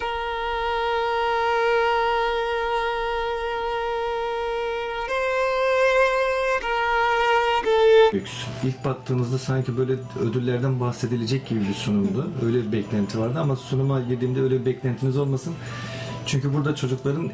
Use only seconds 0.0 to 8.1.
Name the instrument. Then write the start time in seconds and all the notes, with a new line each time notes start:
violin
0.00 A#4
5.08 C5
6.61 A#4
7.64 A4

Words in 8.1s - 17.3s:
öyküsü. İlk baktığımızda sanki böyle ödüllerden bahsedilecek gibi bir sunumdu. Öyle bir beklenti vardı ama sunuma girdiğimde öyle bir beklentiniz olmasın. Çünkü burada çocukların